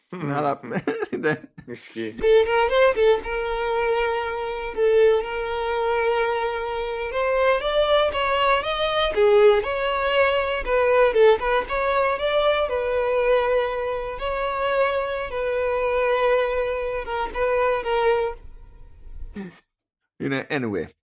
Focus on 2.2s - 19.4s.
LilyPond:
\new Staff \with { instrumentName = "violin" } { \time 4/4 \tempo 4 = 119 a'8 ais'8 c''8 a'8 ais'2~ | ais'4 a'4 ais'2~ | ais'4.~ ais'16 c''4 d''4 cis''16~ | cis''8. dis''4 gis'4 cis''4~ cis''16~ |
cis''8. b'4 a'8 b'8 cis''4 d''16~ | d''8. b'2. cis''16~ | cis''2 b'2~ | b'4. ais'8 b'4 ais'4 | }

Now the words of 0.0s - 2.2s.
αλλά. ναι.